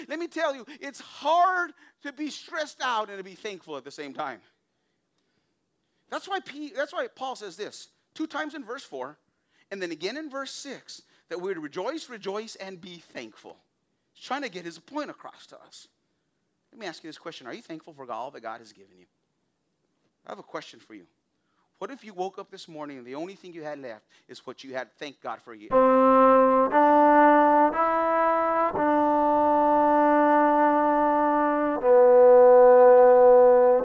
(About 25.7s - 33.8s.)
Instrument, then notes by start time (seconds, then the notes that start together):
trombone
25.70 C4
26.70 D4
27.72 E4
28.76 D4
31.80 B3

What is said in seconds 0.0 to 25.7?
Let me tell you, it's hard to be stressed out and to be thankful at the same time. That's why, P, that's why Paul says this two times in verse 4, and then again in verse 6 that we're to rejoice, rejoice, and be thankful. He's trying to get his point across to us. Let me ask you this question Are you thankful for all that God has given you? I have a question for you. What if you woke up this morning and the only thing you had left is what you had thank God for